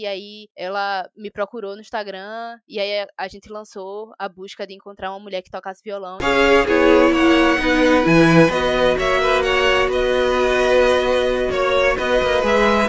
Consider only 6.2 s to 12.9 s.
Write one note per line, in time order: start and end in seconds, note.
6.20 6.66 C#4
6.20 6.68 G#4
6.20 6.64 C#5
6.20 6.66 F5
6.64 7.10 B3
6.64 7.58 E4
6.64 7.11 G#4
6.64 7.14 C#5
7.10 7.57 A#3
7.10 7.58 C#5
7.10 8.06 F#5
7.58 8.04 B3
7.58 8.02 D#4
7.58 8.97 B4
8.02 8.49 E3
8.02 8.49 E4
8.02 8.51 G#5
8.49 8.95 B3
8.49 12.42 F#4
8.49 8.97 D#5
8.97 9.87 A#3
8.97 9.21 C#5
8.97 9.42 E5
9.21 9.44 B4
9.42 9.89 C#5
9.42 9.88 F#5
9.87 11.48 B3
9.87 11.50 B4
9.87 11.51 D#5
11.50 11.97 A#3
11.50 11.97 C#5
11.50 11.96 C#5
11.96 12.21 B3
11.96 12.89 B4
11.96 12.44 D#5
12.22 12.43 A#3
12.42 12.89 G#3
12.42 12.88 G#4
12.42 12.89 E5